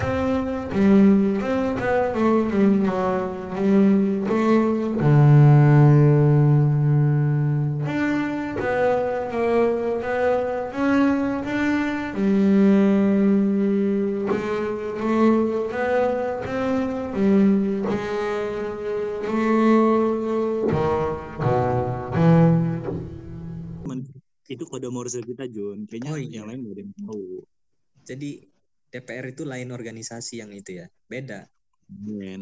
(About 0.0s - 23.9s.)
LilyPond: \new Staff \with { instrumentName = "double bass" } { \time 4/4 \tempo 4 = 84 c'4 g4 c'8 b8 a8 g8 | fis4 g4 a4 d4~ | d2. d'4 | b4 ais4 b4 cis'4 |
d'4 g2. | gis4 a4 b4 c'4 | g4 gis2 a4~ | a4 dis4 b,4 e4 | }